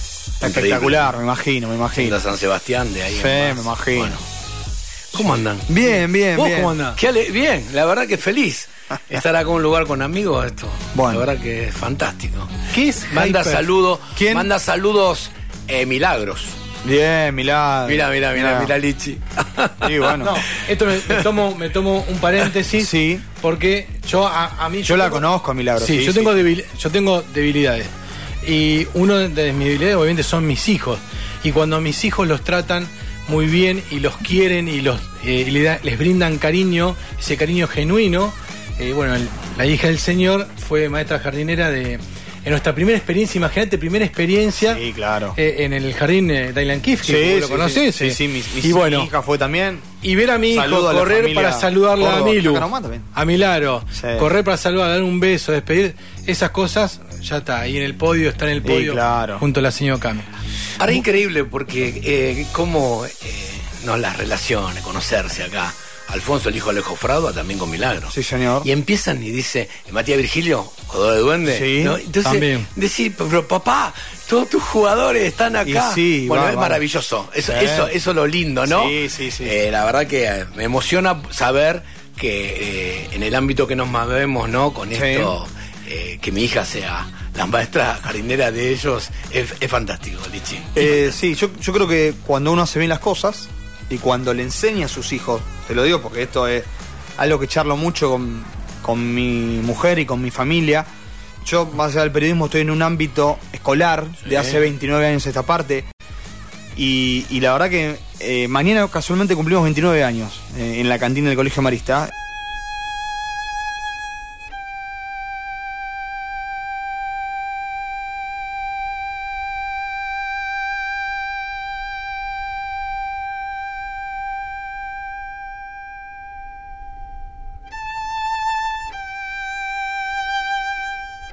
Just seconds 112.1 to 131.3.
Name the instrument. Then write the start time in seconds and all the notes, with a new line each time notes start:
violin
112.10 G#5
114.51 G5
127.71 A5
128.92 G5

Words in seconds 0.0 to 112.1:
espectacular, me imagino, me increíble. imagino. San Sebastián, de ahí. en Sí, más. me imagino. Bueno. ¿Cómo andan? Bien, bien, ¿Vos bien. cómo andás? Qué ale- bien, la verdad que feliz. Estar acá en un lugar con amigos, esto. Bueno. La verdad que es fantástico. ¿Qué es Manda Hyper? saludos. ¿Quién? Manda saludos eh, milagros. Bien, milagro. Mira, mira, mira, mira, Lichi. Sí, bueno. No, esto me, me tomo, me tomo un paréntesis. Sí. Porque yo a, a mí. Yo la tengo- conozco a Milagro. Sí, sí, yo, sí. Tengo debil- yo tengo debilidades. Y una de mis debilidades, obviamente, son mis hijos. Y cuando mis hijos los tratan muy bien y los quieren y los eh, y le da- les brindan cariño, ese cariño genuino. Eh, bueno, el- la hija del señor fue maestra jardinera de. En nuestra primera experiencia, imagínate, primera experiencia Sí, claro. eh, en el jardín eh, Dylan Kiff, Sí, que sí, lo sí. conoces. Sí, eh. sí, mi, mi- y bueno, mi hija fue también. y ver a mi hijo Saludo correr para saludarla a. Milu, a Milagro, Sí. correr para saludar, dar un beso, despedir, esas cosas, ya está, ahí en el podio, está en el Sí, podio, claro. junto a la señora Cami. Ahora increíble porque eh, cómo eh, no las relaciones, conocerse acá. Alfonso, el hijo de Alejo Frauda, también con Milagro. Sí, señor. Y empiezan y dice, Matías Virgilio, jugador de duende. Sí, ¿no? Entonces, también. decir, pero papá, todos tus jugadores están acá. Y sí, bueno, va, es va. maravilloso. Eso, eso, eso es lo lindo, ¿no? Sí, sí, sí. Eh, la verdad que eh, me emociona saber que eh, en el ámbito que nos movemos, ¿no? Con Sí. esto, eh, que mi hija sea la maestra jardinera de ellos, es, es fantástico, Lichi. Eh, sí, yo, yo creo que cuando uno hace bien las cosas y cuando le enseña a sus hijos, te lo digo porque esto es algo que charlo mucho con, con mi mujer y con mi familia. Yo, más allá del periodismo, estoy en un ámbito escolar Sí. de hace 29 años esta parte. Y, y la verdad que eh, mañana casualmente cumplimos 29 años eh, en la cantina del Colegio Marista.